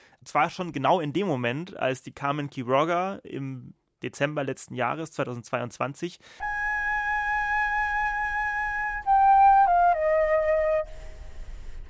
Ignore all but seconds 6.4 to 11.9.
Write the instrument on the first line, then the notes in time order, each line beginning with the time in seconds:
flute
6.40 G#5
9.05 G5
9.66 F5
9.93 D#5